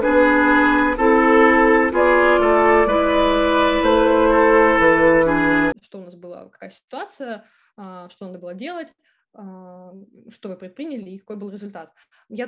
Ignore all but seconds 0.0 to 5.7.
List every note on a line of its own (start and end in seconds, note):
0.00 0.97 B3
0.00 0.95 D4
0.00 0.96 G#4
0.00 0.96 B4
0.96 1.91 C4
0.96 1.90 E4
0.96 1.91 A4
0.96 1.92 A4
1.90 2.38 B3
1.90 2.86 F4
1.90 2.40 G#4
1.90 3.83 D5
2.38 2.86 A3
2.38 2.87 A4
2.86 3.81 G#3
2.86 5.24 E4
2.86 4.30 B4
3.82 4.77 A3
3.82 4.78 C5
4.30 5.25 A4
4.79 5.72 E3
4.79 5.72 B4
5.24 5.72 D4
5.24 5.72 G#4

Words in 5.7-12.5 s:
что у нас была, какая ситуация, а, что надо было делать, а, что вы предприняли и какой был результат. Я